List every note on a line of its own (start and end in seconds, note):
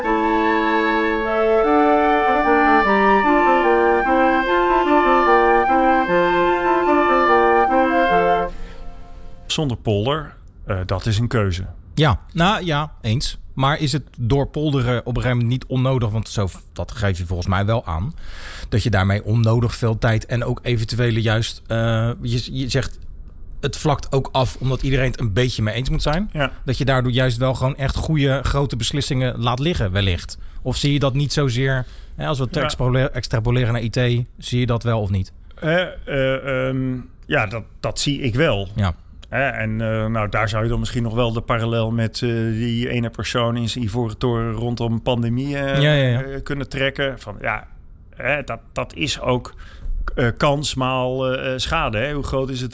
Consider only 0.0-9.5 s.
0.00 1.62 A3
0.00 1.22 E4
0.00 1.64 C#5
0.00 1.21 A5
1.22 2.42 A4
1.22 1.63 E5
1.62 2.23 D4
1.62 4.04 D5
1.62 2.43 F#5
2.26 2.33 C4
2.33 2.43 D4
2.42 2.64 A#3
2.42 2.83 D4
2.42 2.83 G5
2.65 2.83 A3
2.83 3.22 G3
2.83 3.24 G4
2.83 3.24 A#5
3.22 3.42 D4
3.22 4.03 F4
3.22 3.63 A5
3.45 3.63 C4
3.63 4.03 A#3
3.63 4.44 G5
4.03 4.44 C4
4.03 4.44 E4
4.03 4.85 C5
4.44 5.65 F4
4.44 4.66 F4
4.44 5.26 A5
4.68 4.84 E4
4.84 5.03 D4
4.84 5.66 D5
5.03 5.23 C4
5.25 5.65 A#3
5.25 6.06 G5
5.66 6.07 C4
5.66 6.06 E4
5.66 6.86 C5
6.06 6.47 F3
6.06 7.65 F4
6.06 7.27 A5
6.47 6.63 F4
6.63 6.84 E4
6.86 7.06 D4
6.86 7.67 D5
7.07 7.27 C4
7.27 7.67 A#3
7.27 7.88 G5
7.65 8.08 C4
7.65 8.06 E4
7.65 8.49 C5
7.88 8.49 F5
8.07 8.49 F3
8.07 8.47 A4